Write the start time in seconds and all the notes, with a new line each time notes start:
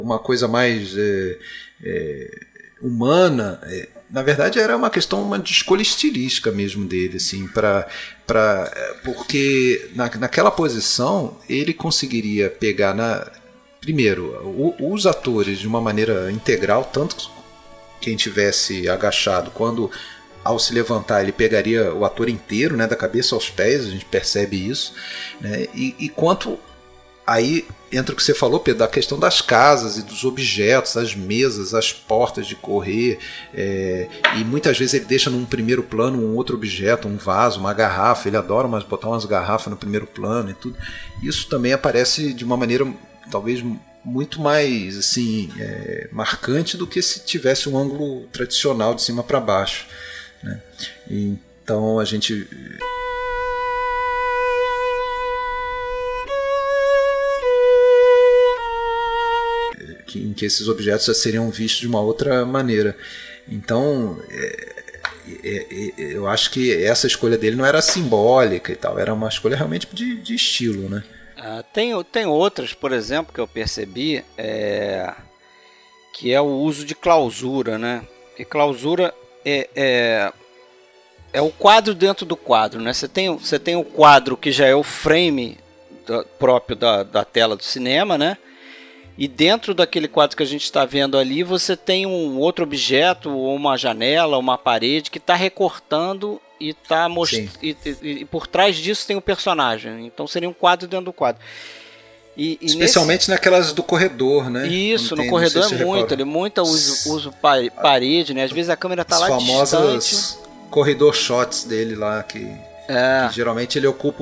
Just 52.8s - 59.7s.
52.80 B4
56.28 C#5
57.42 B4
58.56 A#4